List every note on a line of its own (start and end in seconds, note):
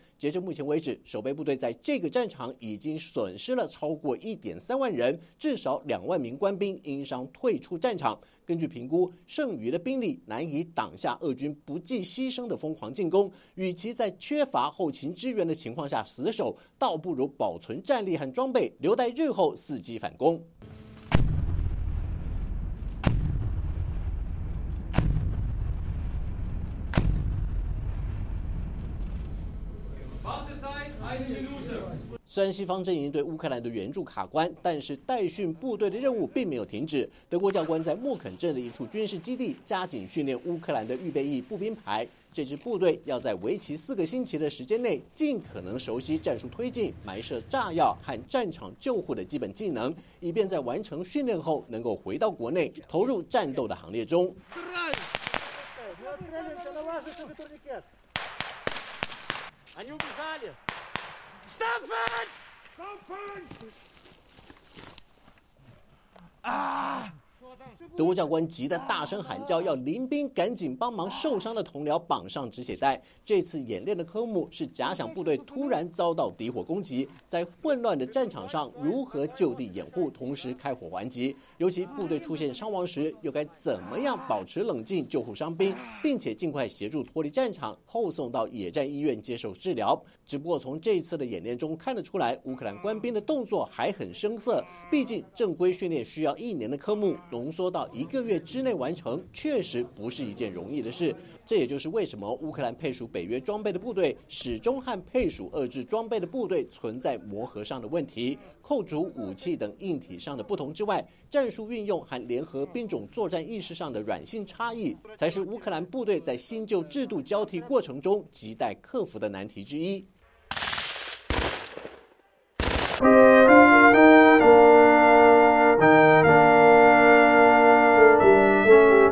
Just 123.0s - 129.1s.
123.00 123.47 C4
123.00 123.46 G4
123.00 123.69 C5
123.00 123.48 D#5
123.46 123.93 D4
123.46 123.92 F4
123.46 123.93 F5
123.72 128.65 A#4
123.93 124.38 D#4
123.93 124.39 D#4
123.93 124.40 G5
124.38 125.78 A#3
124.38 125.77 D4
124.38 125.78 F5
125.78 126.23 D#3
125.78 126.26 D#4
125.78 126.23 G5
126.23 127.96 A#3
126.23 128.67 D4
126.23 128.19 F5
127.96 128.19 A3
128.19 128.64 G3
128.19 129.11 E5
128.64 129.10 A3
128.64 129.12 C#4
128.64 128.88 A4
128.89 129.12 G4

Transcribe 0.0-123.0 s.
截至目前为止，守备部队在这个战场已经损失了超过一点三万人，至少两万名官兵因伤退出战场。根据评估，剩余的兵力难以挡下俄军不计牺牲的疯狂进攻。与其在缺乏后勤支援的情况下死守，倒不如保存战力和装备，留待日后伺机反攻。虽然西方阵营对乌克兰的援助卡关，但是代训部队的任务并没有停止。德国教官在莫肯镇的一处军事基地加紧训练乌克兰的预备役步兵排。这支部队要在为期四个星期的时间内，尽可能熟悉战术推进、埋设炸药和战场救护的基本技能，以便在完成训练后能够回到国内，投入战斗的行列中。Stampford! Stampford! Ah! 德国教官急得大声喊叫，要临兵赶紧帮忙受伤的同僚绑上止血带。这次演练的科目是假想部队突然遭到敌火攻击，在混乱的战场上如何就地掩护，同时开火还击。尤其部队出现伤亡时，又该怎么样保持冷静救护伤兵，并且尽快协助脱离战场，后送到野战医院接受治疗。只不过从这次的演练中看得出来，乌克兰官兵的动作还很生涩，毕竟正规训练需要一年的科目。浓缩到一个月之内完成，确实不是一件容易的事。这也就是为什么乌克兰配属北约装备的部队始终和配属遏制装备的部队存在磨合上的问题。扣除武器等硬体上的不同之外，战术运用和联合兵种作战意识上的软性差异，才是乌克兰部队在新旧制度交替过程中亟待克服的难题之一。